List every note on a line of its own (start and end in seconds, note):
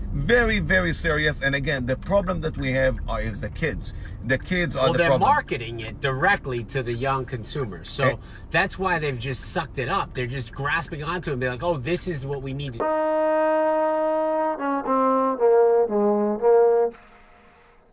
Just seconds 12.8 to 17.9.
12.80 14.58 D#4
14.58 14.84 C#4
14.86 15.37 C4
15.38 15.88 A#3
15.88 16.39 G#3
16.39 16.91 A#3